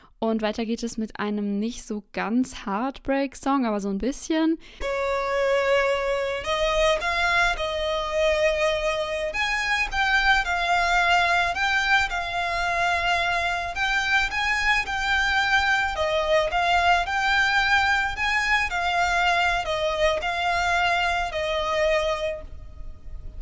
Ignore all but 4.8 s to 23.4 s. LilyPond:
\new Staff \with { instrumentName = "violin" } { \time 4/4 \tempo 4 = 109 cis''2. dis''4 | f''4 dis''2.~ | dis''16 gis''4 g''4 f''4.~ f''16~ | f''16 g''4 f''2~ f''8.~ |
f''16 g''4 gis''4 g''4.~ g''16~ | g''16 dis''4 f''4 g''4.~ g''16~ | g''16 gis''4 f''4.~ f''16 dis''4 | f''2 dis''2 | }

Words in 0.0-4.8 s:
Und weiter geht es mit einem nicht so ganz Heartbreak-Song, aber so ein bisschen.